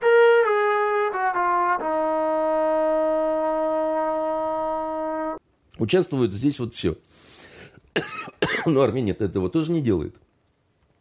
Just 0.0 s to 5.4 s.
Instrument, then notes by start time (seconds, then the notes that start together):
trombone
0.02 A#4
0.45 G#4
1.12 F#4
1.34 F4
1.80 D#4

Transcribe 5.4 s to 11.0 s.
участвуют здесь вот все. Но Армения этого тоже не делает.